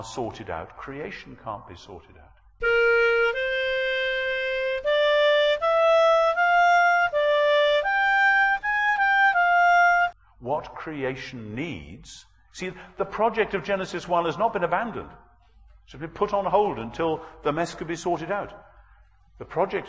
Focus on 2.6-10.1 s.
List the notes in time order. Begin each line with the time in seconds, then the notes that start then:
2.62 A#4
3.33 C5
4.83 D5
5.60 E5
6.35 F5
7.12 D5
7.83 G5
8.62 G#5
8.97 G5
9.33 F5